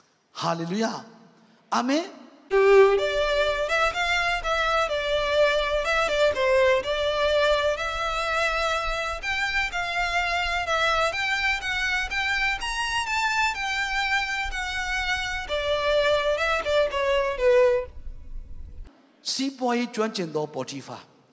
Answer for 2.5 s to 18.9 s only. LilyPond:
\new Staff \with { instrumentName = "violin" } { \time 4/4 \tempo 4 = 125 g'4 d''4. e''8 f''4 | e''4 d''2 e''8 d''8 | c''4 d''2 e''4~ | e''2 g''4 f''4~ |
f''4 e''4 g''4 fis''4 | g''4 ais''4 a''4 g''4~ | g''4 fis''2 d''4~ | d''4 e''8 d''8 cis''4 b'4 | }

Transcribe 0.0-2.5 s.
ဟာလေလုယာအာမင်